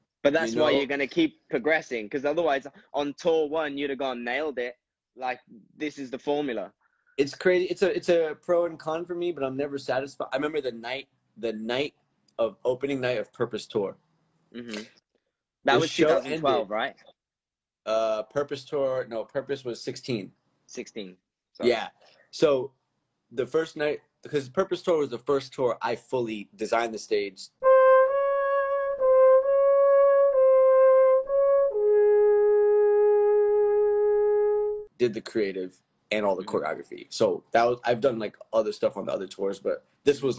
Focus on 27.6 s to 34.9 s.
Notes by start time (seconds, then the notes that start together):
27.62 C5
28.07 C#5
28.99 C5
29.42 C#5
30.33 C5
31.25 C#5
31.71 G#4